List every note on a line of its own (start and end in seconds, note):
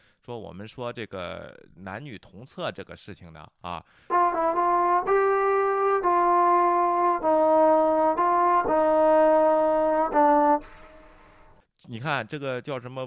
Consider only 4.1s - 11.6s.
4.10 4.33 F4
4.33 4.55 E4
4.55 5.03 F4
5.06 6.02 G4
6.02 7.22 F4
7.22 8.16 D#4
8.16 8.64 F4
8.67 10.11 D#4
10.12 10.60 D4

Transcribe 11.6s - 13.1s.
你看这个叫什么？